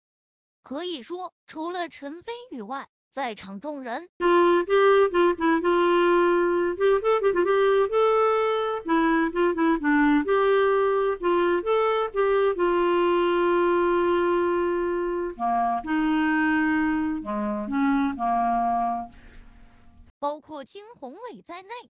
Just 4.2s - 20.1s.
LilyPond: \new Staff \with { instrumentName = "clarinet" } { \time 4/4 \tempo 4 = 129 f'4 g'4 f'8 e'8 f'4~ | f'4. g'8 a'8 g'16 f'16 g'4 | a'2 e'4 f'8 e'8 | d'4 g'2 f'4 |
a'4 g'4 f'2~ | f'1 | ais4 dis'2. | gis4 cis'4 ais2 | }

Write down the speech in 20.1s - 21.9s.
包括金宏伟在内，